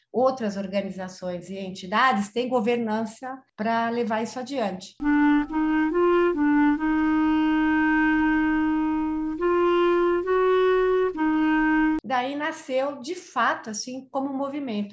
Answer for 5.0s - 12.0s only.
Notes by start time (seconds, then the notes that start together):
5.00 D4
5.49 D#4
5.91 F4
6.34 D4
6.77 D#4
9.38 F4
10.23 F#4
11.14 D#4